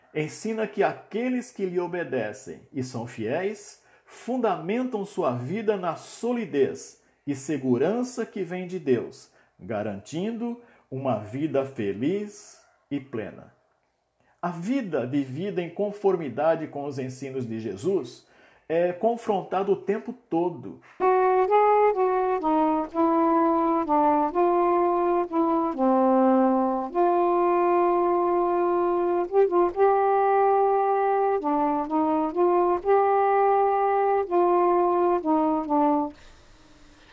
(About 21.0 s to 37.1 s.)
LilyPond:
\new Staff \with { instrumentName = "saxophone" } { \time 4/4 \tempo 4 = 127 fis'4 gis'4 fis'4 dis'4 | e'2 d'4 f'4~ | f'4 e'4 c'2~ | c'8 f'2.~ f'8~ |
f'4. g'8 f'8 g'4.~ | g'2 d'4 dis'4 | f'4 g'2. | f'2 dis'4 d'4 | }